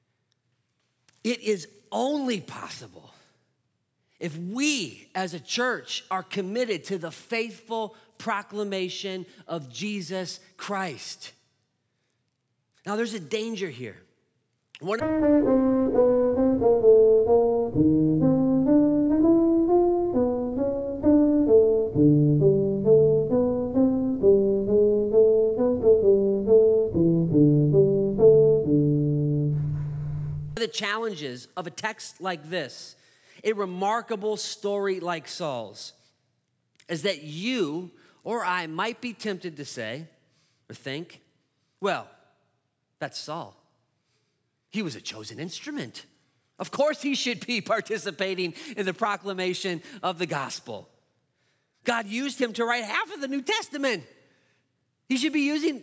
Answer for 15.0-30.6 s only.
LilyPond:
\new Staff \with { instrumentName = "tuba" } { \time 4/4 \tempo 4 = 132 dis'8 d'8 c'4 b4 c'8 ais8 | a4 ais4 dis4 c'4 | d'4 dis'16 e'4 f'4 b8.~ | b16 cis'4 d'4 a4 d8.~ |
d16 g4 a4 b4 c'8.~ | c'16 g4 gis4 a4 b8 a16~ | a16 g4 a4 e8. d4 | g4 a4 d2 | }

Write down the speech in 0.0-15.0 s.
It is only possible if we as a church are committed to the faithful proclamation of Jesus Christ. Now, there's a danger here. One